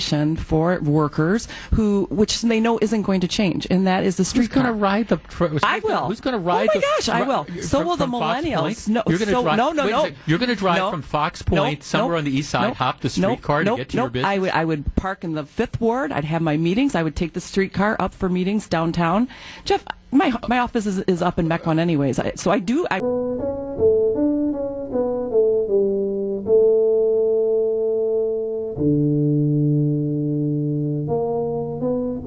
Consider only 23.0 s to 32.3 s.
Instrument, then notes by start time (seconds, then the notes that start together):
tuba
23.00 B3
23.39 C#4
23.78 A3
24.14 D4
24.52 C#4
24.92 B3
25.30 A3
25.67 G3
26.46 A3
28.77 D3
31.07 A#3
31.80 B3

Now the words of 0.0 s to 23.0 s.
for workers who, which they know isn't going to change, and that is the Who's going to ride the? Tr- who's I will. Who's going to ride? Oh my the, gosh, I will. So from- will the millennials. No, you're gonna so- drive, no, no, no. You're going to drive No. from Fox No, Point somewhere no, on the east side, no, hop the streetcar no, to get to no. your business. I would I would park in the fifth ward. I'd have my meetings. I would take the streetcar up for meetings downtown. Jeff, my my office is, is up in Mequon anyways, I, so I do I